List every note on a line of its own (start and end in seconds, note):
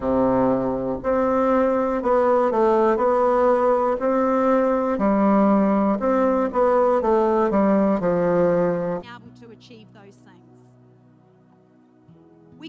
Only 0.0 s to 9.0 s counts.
0.00 0.97 C3
1.03 2.02 C4
2.02 2.51 B3
2.51 2.96 A3
2.96 3.96 B3
3.99 4.98 C4
4.98 5.98 G3
5.99 6.49 C4
6.52 7.01 B3
7.01 7.50 A3
7.50 8.00 G3
8.00 9.00 F3